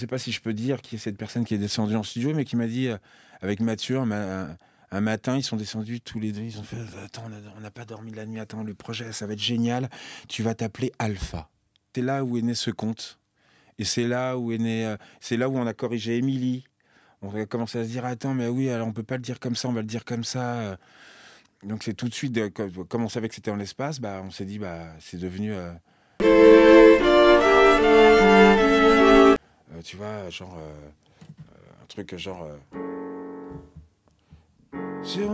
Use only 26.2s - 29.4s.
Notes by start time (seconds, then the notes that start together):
26.20 A3 E4 A4 C5
26.98 A#3 D4 F4 D5
27.40 G4 E5
27.77 A3 A4 F5
28.20 G3
28.57 A3 C#4 E5
28.98 G4